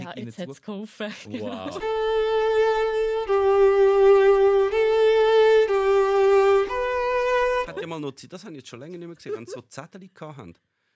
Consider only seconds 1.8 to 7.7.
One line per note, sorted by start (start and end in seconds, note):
1.80 3.26 A4
3.26 4.71 G4
4.71 5.68 A4
5.68 6.66 G4
6.68 7.67 B4